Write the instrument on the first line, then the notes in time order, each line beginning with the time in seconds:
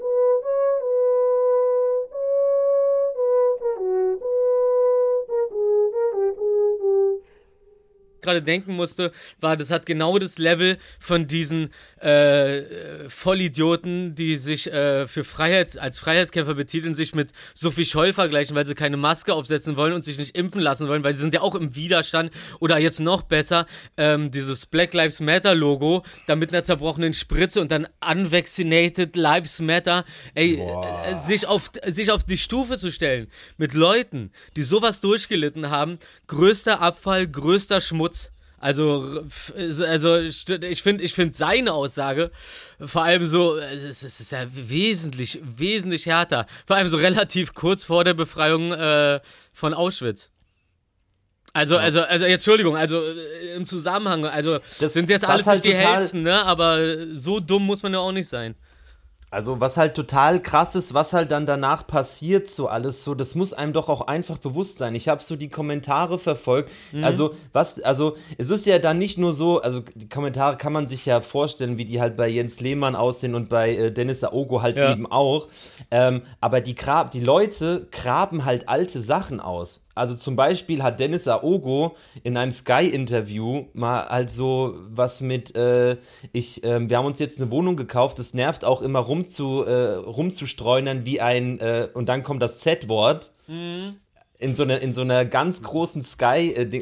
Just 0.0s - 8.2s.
horn
0.00 B4
0.42 C#5
0.80 B4
2.11 C#5
3.15 B4
3.60 A#4
3.76 F#4
4.21 B4
5.28 A#4
5.51 G#4
5.92 A#4
6.12 G4
6.37 G#4
6.79 G4